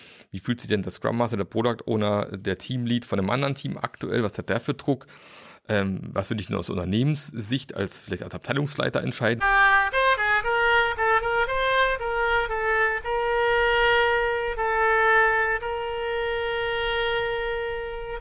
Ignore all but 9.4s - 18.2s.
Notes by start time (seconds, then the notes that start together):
9.40 G4
9.92 C5
10.17 G#4
10.43 A#4
10.97 A4
11.21 A#4
11.47 C5
11.99 A#4
12.48 A4
13.03 A#4
14.56 A4
15.61 A#4